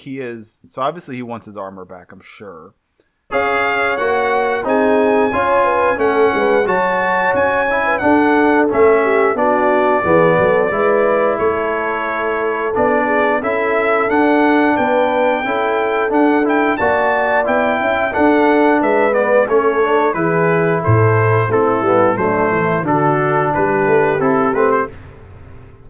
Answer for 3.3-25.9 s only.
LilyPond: <<
  \new Staff \with { instrumentName = "trumpet" } { \time 4/4 \tempo 4 = 89 f''4 fis''4 gis''2 | fis''4 a''4 gis''4 fis''4 | e''4 d''2. | cis''2 d''4 e''4 |
fis''4 g''2 fis''8 g''8 | a''4 g''4 fis''4 e''8 d''8 | cis''4 b'4 c''4 a'4 | c''4 a'4 b'4 a'8 b'16 c''16 | }
  \new Staff \with { instrumentName = "horn" } { \time 4/4 cis''2 gis'4 cis''8 b'8 | a'8 b'8 cis''4.~ cis''16 b'16 a'4~ | a'8 g'8 fis'4 gis'8 a'8 b'4 | a'2~ a'8 gis'8 a'4~ |
a'4 b'4 a'2 | d''4. e''8 a'4 b'4 | a'4 gis'4 a'4 e'4 | d'8 e'8 fis'4 g'2 | }
  \new Staff \with { instrumentName = "trombone" } { \time 4/4 gis'4 fis'4 dis'4 f'4 | cis'4 fis'4. e'8 d'4 | cis'4 d'4 b4 e'4~ | e'2 d'4 e'4 |
d'2 e'4 d'8 e'8 | fis'4 e'4 d'4. b8 | cis'8 d'8 e'2 c'8 b8 | a4 d'2 e'8 c'8 | }
  \new Staff \with { instrumentName = "tuba" } { \time 4/4 cis'4 ais4 c'4 cis'4 | a8 gis8 fis4 cis'4 d'4 | a4 b4 e8 fis8 gis4 | a2 b4 cis'4 |
d'4 b4 cis'4 d'4 | ais4 b8 cis'8 d'4 gis4 | a4 e4 a,4 a8 g8 | fis8 e8 d4 g8 a8 c'8 a8 | }
>>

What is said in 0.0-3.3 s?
he is? So, obviously, he wants his armor back. I'm sure.